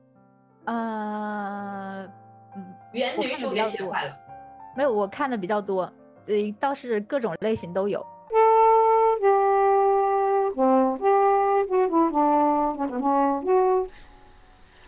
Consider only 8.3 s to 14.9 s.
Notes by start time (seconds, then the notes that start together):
8.30 A4
9.18 G4
10.54 C4
10.99 G4
11.66 F#4
11.88 E4
12.10 D4
12.75 C#4
12.89 B3
12.99 C#4
13.43 F#4